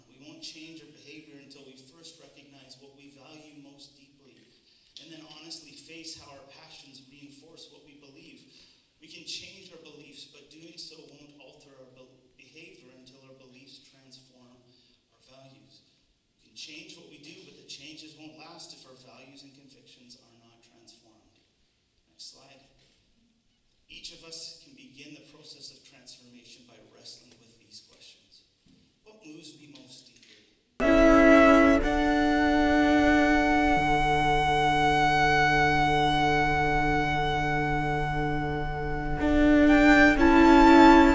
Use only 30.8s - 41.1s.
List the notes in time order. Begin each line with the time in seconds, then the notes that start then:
30.80 C#4 E4 A4 E5
31.80 D4 F#5
33.77 D3
39.20 D4
39.67 G5
40.16 C#4 E4 A5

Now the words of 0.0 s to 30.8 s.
We won't change our behavior until we first recognize what we value most deeply, and then honestly face how our passions reinforce what we believe. We can change our beliefs, but doing so won't alter our behavior until our beliefs transform our values. We can change what we do, but the changes won't last if our values and convictions are not transformed. Next slide. Each of us can begin the process of transformation by wrestling with these questions. What moves me most deeply?